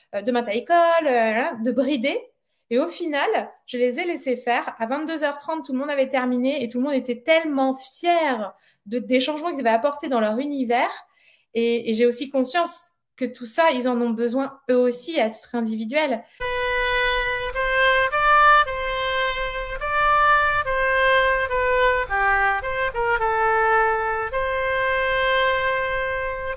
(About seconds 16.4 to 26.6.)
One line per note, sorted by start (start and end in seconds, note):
16.40 17.52 B4
17.54 18.11 C5
18.11 18.66 D5
18.66 19.79 C5
19.80 20.65 D5
20.65 21.49 C5
21.49 22.06 B4
22.09 22.62 G4
22.62 22.90 C5
22.94 23.19 A#4
23.19 24.31 A4
24.31 26.56 C5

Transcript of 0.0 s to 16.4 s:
euh, demain t'as école, hein, de brider. Et au final, je les ai laissés faire. À 22h30, tout le monde avait terminé et tout le monde était tellement fier de, des changements qu'ils avaient apportés dans leur univers et, j'ai aussi conscience que tout ça, ils en ont besoin eux aussi à titre individuel.